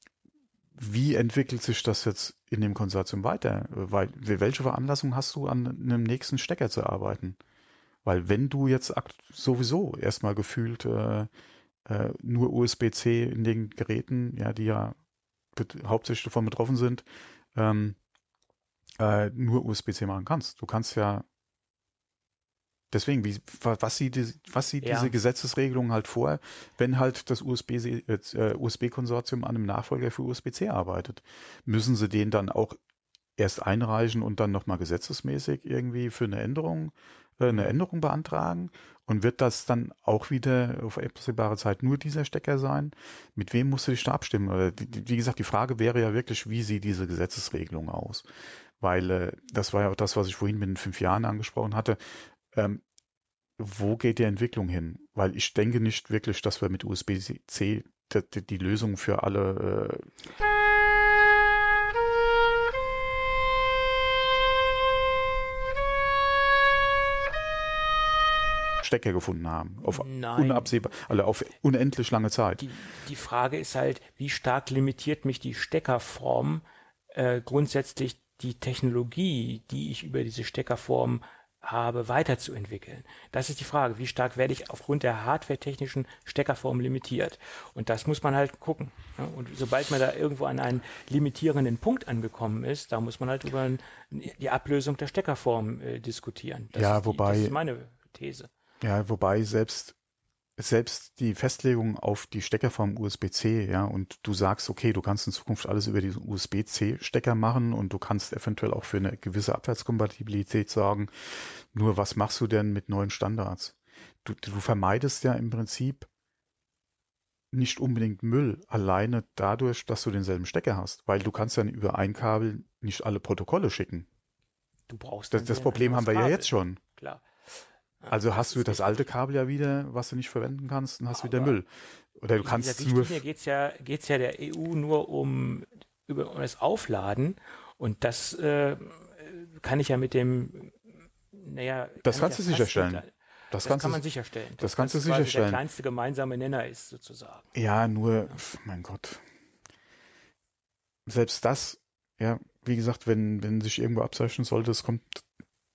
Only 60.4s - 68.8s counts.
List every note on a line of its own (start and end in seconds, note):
60.40 61.93 G#4
61.93 62.70 A#4
62.73 65.75 C5
65.75 67.28 C#5
67.32 68.83 D#5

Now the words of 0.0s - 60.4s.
wie entwickelt sich das jetzt in dem Konsortium weiter? Weil, welche Veranlassung hast du, an einem nächsten Stecker zu arbeiten? Weil wenn du jetzt sowieso erstmal gefühlt äh, äh, nur USB-C in den Geräten, ja, die ja hauptsächlich davon betroffen sind, ähm, äh, nur USB-C machen kannst. Du kannst ja Deswegen, wie, was sieht, die, was sieht ja. diese Gesetzesregelung halt vor, wenn halt das USB, äh, USB-Konsortium an einem Nachfolger für USB-C arbeitet? Müssen sie den dann auch erst einreichen und dann nochmal gesetzesmäßig irgendwie für eine Änderung, äh, eine Änderung beantragen? Und wird das dann auch wieder auf absehbare Zeit nur dieser Stecker sein? Mit wem musst du dich da abstimmen? Oder die, wie gesagt, die Frage wäre ja wirklich, wie sieht diese Gesetzesregelung aus? Weil äh, das war ja auch das, was ich vorhin mit den fünf Jahren angesprochen hatte ähm, wo geht die Entwicklung hin? Weil ich denke nicht wirklich, dass wir mit USB-C die, die, Lösung für alle äh,